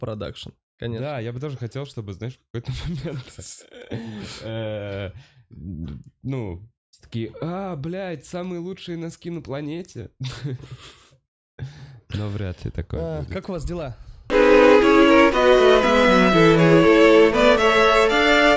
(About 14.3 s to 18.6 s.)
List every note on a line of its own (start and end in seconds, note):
14.30 14.80 C4
14.30 14.79 D#4
14.30 15.07 G#4
14.30 14.81 B4
14.79 15.32 C#4
14.79 15.30 E4
14.79 15.32 C#5
15.07 15.30 A#4
15.30 15.57 B3
15.30 15.80 F#4
15.30 16.31 B4
15.30 15.82 D#5
15.58 15.83 A3
15.80 16.07 G#3
15.80 16.31 B3
15.80 16.57 E5
16.07 16.32 F#3
16.31 16.83 E3
16.31 17.32 E4
16.31 16.58 A4
16.57 16.82 G#4
16.57 17.32 C#5
16.82 18.10 A3
16.82 17.32 A4
17.32 17.57 B3
17.32 17.57 B4
17.32 17.57 D5
17.57 18.56 A4
17.57 18.09 C#5
17.57 18.08 E5
18.09 18.56 D4
18.09 18.56 D5
18.09 18.56 F5